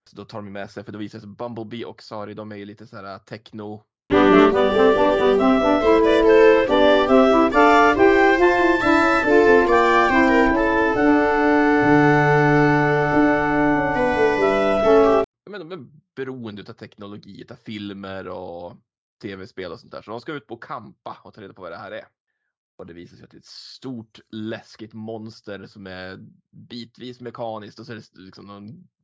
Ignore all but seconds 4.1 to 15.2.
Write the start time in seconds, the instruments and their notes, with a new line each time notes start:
4.10 tuba G3, saxophone B3, viola D4, clarinet G4
4.29 tuba F#3, saxophone A3
4.50 tuba G3, saxophone B3, viola G4, clarinet D5
4.72 tuba A3, saxophone C4
4.95 tuba B3, saxophone D4
5.17 tuba G3, saxophone B3
5.38 tuba C4, saxophone C4, clarinet E5
5.60 tuba B3, saxophone D4
5.80 tuba A3, saxophone E4, viola C5
6.03 viola B4, clarinet D5
6.23 viola A4, clarinet C5
6.66 tuba B3, saxophone D4, viola G4, clarinet D5
7.08 saxophone C4, tuba C4, clarinet E5
7.30 saxophone E4
7.51 tuba D4, saxophone A4, viola D5, clarinet F5
7.95 tuba E4, saxophone G4, viola C5, clarinet G5
8.35 saxophone F4, tuba F4, clarinet A5
8.58 tuba E4
8.81 tuba D4, saxophone E4, viola E5
9.00 tuba C#4
9.23 tuba D4, saxophone F4, viola A4
9.47 tuba C4
9.66 tuba A#3, viola D5, clarinet G5
10.09 tuba C4, saxophone E4, viola C5
10.28 viola A#4
10.50 tuba C#4, viola A4, clarinet A5
10.95 tuba D4, saxophone D4, clarinet F#5
11.82 tuba D3
13.13 tuba D4
13.75 tuba C#4
13.95 tuba B3, viola B4
14.15 tuba A3
14.37 tuba G3, clarinet E5
14.81 tuba A3, saxophone C#4, viola A4
15.03 viola G4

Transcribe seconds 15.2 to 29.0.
men de är beroende av teknologi, av filmer och tv-spel och sånt där. Så de ska ut på kampa och ta reda på vad det här är. Och det visar sig att det är ett stort läskigt monster som är bitvis mekaniskt och så är det liksom någon